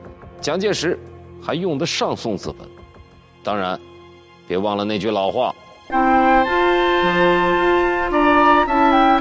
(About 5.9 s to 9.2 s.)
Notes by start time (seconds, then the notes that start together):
5.90 C4 E4 C5 G5
6.44 F4 A5
7.02 F3
7.56 F4
8.10 D4 D5 A#5
8.66 C#4 E4 E5 A5
8.91 G5